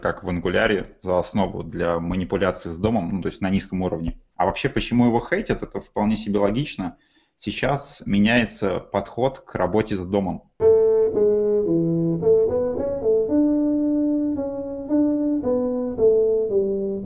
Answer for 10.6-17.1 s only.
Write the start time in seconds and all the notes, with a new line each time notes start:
10.60 A3
11.14 G#3
11.65 E3
12.21 A3
12.48 B3
12.77 C#4
13.02 A3
13.28 D4
14.35 C#4
14.89 D4
15.43 B3
15.97 A3
16.49 G3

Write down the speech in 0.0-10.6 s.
как в Angular, за основу для манипуляции с домом, ну, то есть на низком уровне. А вообще, почему его хейтят, это вполне себе логично. Сейчас меняется подход к работе с домом.